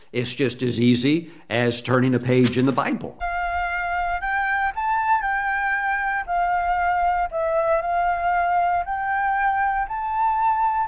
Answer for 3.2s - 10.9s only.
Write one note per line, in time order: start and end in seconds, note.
3.20 4.20 F5
4.20 4.72 G5
4.75 5.21 A5
5.21 6.24 G5
6.26 7.29 F5
7.31 7.81 E5
7.81 8.84 F5
8.84 9.87 G5
9.87 10.87 A5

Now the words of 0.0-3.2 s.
It's just as easy as turning a page in the Bible.